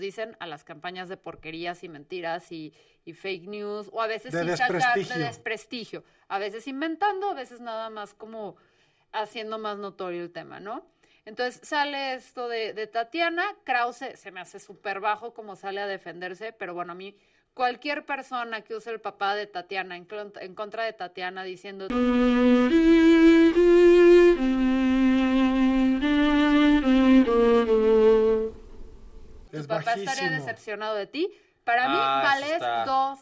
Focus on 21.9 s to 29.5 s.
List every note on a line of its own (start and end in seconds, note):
21.90 22.70 B3
22.70 23.52 E4
23.54 24.36 F4
24.36 26.00 C4
26.01 26.82 D4
26.82 27.23 C4
27.26 27.66 A#3
27.66 28.48 A3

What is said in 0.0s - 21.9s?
dicen a las campañas de porquerías y mentiras y, y fake news, o a veces De sí de desprestigio, a veces inventando, a veces nada más como haciendo más notorio el tema, ¿no? Entonces sale esto de, de Tatiana, Krause se me hace súper bajo como sale a defenderse, pero bueno, a mí cualquier persona que use el papá de Tatiana en, clon- en contra de Tatiana diciendo